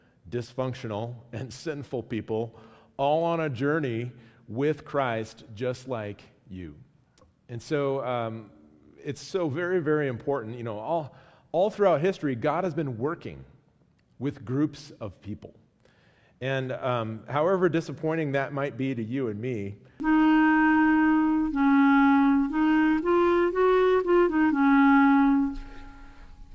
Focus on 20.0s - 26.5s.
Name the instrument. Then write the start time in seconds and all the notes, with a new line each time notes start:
clarinet
20.00 D#4
21.51 C#4
22.49 D#4
23.02 F4
23.52 F#4
24.04 F4
24.29 D#4
24.51 C#4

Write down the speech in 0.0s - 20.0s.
dysfunctional and sinful people all on a journey with Christ, just like you. And so um, it's so very, very important. You know, all, all throughout history, God has been working with groups of people. And um, however disappointing that might be to you and me,